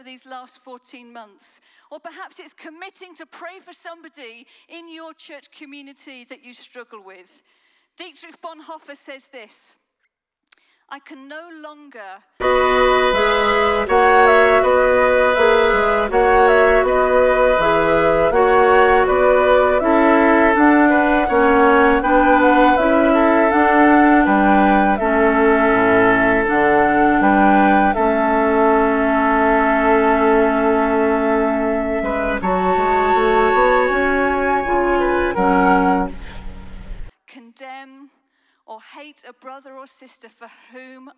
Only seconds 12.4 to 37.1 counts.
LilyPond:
<<
  \new Staff \with { instrumentName = "flute" } { \time 4/4 \tempo 4 = 81 dis''4 e''4 fis''8 e''8 dis''4 | e''4 fis''8 e''8 dis''4 e''4 | fis''4 d''4 e''4 fis''4~ | fis''4 g''8 fis''8 e''4 fis''4 |
g''4 e''2 fis''4 | g''4 e''2.~ | e''2. a''4~ | a''4 gis''2 fis''4 | }
  \new Staff \with { instrumentName = "oboe" } { \time 4/4 b'2 cis''4 b'4~ | b'4 cis''4 b'2 | cis''4 b'4 a'4. b'8 | cis''4 b'4. a'4. |
b'4 a'2. | b'4 a'2.~ | a'2~ a'8 b'8 cis''4~ | cis''2~ cis''8 b'8 ais'4 | }
  \new Staff \with { instrumentName = "clarinet" } { \time 4/4 fis'4 gis'4 fis'2 | gis'4 fis'2 gis'4 | fis'2 e'4 d'4 | cis'4 d'4 e'4 d'4~ |
d'4 cis'2 d'4~ | d'4 cis'2.~ | cis'2. fis'4~ | fis'2 f'4 cis'4 | }
  \new Staff \with { instrumentName = "bassoon" } { \time 4/4 b4 gis4 ais4 b4 | ais8 gis8 ais4 b4 e4 | ais4 b4 cis'4 d'4 | ais4 b4 cis'4 d'4 |
g4 a4 a,4 d4 | g4 a2.~ | a2~ a8 gis8 fis8 gis8 | a8 b8 cis'4 cis4 fis4 | }
>>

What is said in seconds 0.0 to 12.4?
these last 14 months. Or perhaps it's committing to pray for somebody in your church community that you struggle with. Dietrich Bonhoeffer says this I can no longer